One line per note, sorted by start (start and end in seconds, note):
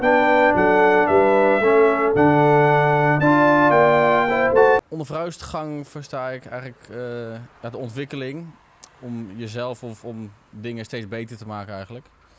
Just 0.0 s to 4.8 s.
0.00 0.53 B3
0.00 1.61 D4
0.00 0.55 B4
0.00 0.54 G5
0.54 1.07 F#3
0.54 1.07 A4
0.54 1.06 F#5
1.06 1.59 G3
1.06 1.61 B4
1.06 2.12 E5
1.59 2.12 A3
1.59 2.15 C#4
1.59 3.20 A4
2.15 3.19 D3
2.15 3.21 D4
2.15 3.20 F#5
3.19 3.70 D4
3.19 4.28 F4
3.19 4.27 D5
3.19 3.71 A5
3.70 4.49 A#3
3.70 4.50 G5
4.28 4.55 E4
4.28 4.79 C5
4.52 4.78 A3
4.52 4.79 F#4
4.52 4.79 A5